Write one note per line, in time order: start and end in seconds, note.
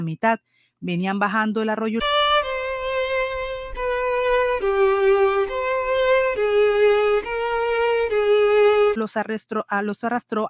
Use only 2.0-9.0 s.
2.00 2.42 D5
2.42 3.72 C5
3.75 4.60 B4
4.60 5.47 G4
5.48 6.35 C5
6.35 7.22 G#4
7.24 8.09 A#4
8.09 8.96 G#4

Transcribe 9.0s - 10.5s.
y los arrastró, ah, los arrastró,